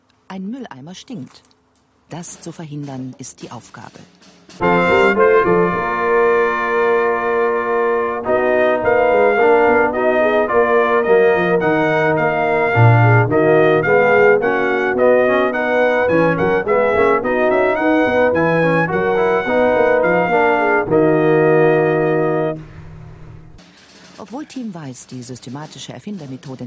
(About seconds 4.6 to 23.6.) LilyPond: <<
  \new Staff \with { instrumentName = "trumpet" } { \time 4/4 \tempo 4 = 107 f''4 c''8 d''2~ d''8~ | d''2~ d''8 dis''4 f''8~ | f''4. dis''4 d''4 dis''8~ | dis''8 fis''4 f''2 dis''8~ |
dis''8 f''4 fis''4 dis''4 fis''8~ | fis''8 gis''8 fis''8 e''4 dis''8 e''8 fis''8~ | fis''8 gis''4 fis''2 f''8~ | f''4 dis''2. | }
  \new Staff \with { instrumentName = "horn" } { \time 4/4 a'8 ais'8 c''8 a'8 ais'2~ | ais'2~ ais'8 fis'4 b'8~ | b'8 ais'4 fis'8 gis'8 ais'4.~ | ais'2. gis'8 fis'8~ |
fis'8 gis'4 fis'2 b'8~ | b'4 ais'8 gis'4 fis'4 b'8~ | b'4. ais'4 b'4. | ais'8 gis'8 fis'2. | }
  \new Staff \with { instrumentName = "trombone" } { \time 4/4 c'4 f'2.~ | f'2~ f'8 dis'4.~ | dis'8 d'4 dis'4 f'4 ais8~ | ais8 dis'2 d'4 ais8~ |
ais8 b4 cis'4 b8 cis'8 dis'8~ | dis'8 cis'4 b8 cis'8 dis'4.~ | dis'8 e'8 cis'8 fis'8 e'8 dis'4. | d'4 ais2. | }
  \new Staff \with { instrumentName = "tuba" } { \time 4/4 f8 g8 a8 f8 ais2~ | ais2~ ais8 b4 ais8 | gis8 ais8 b4. ais4 fis8 | f8 dis4 ais4 ais,4 dis8~ |
dis8 gis4 ais4 b4.~ | b8 e8 fis8 gis8 ais8 b8 cis'8 dis'8 | b8 e4 fis4 b8 ais8 f8 | ais4 dis2. | }
>>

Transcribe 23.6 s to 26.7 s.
Obwohl Team Weiß die systematische Erfindermethode